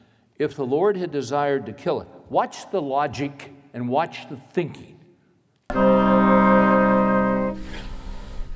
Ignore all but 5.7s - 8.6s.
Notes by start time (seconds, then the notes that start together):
5.70 C3 G3 D#4 C5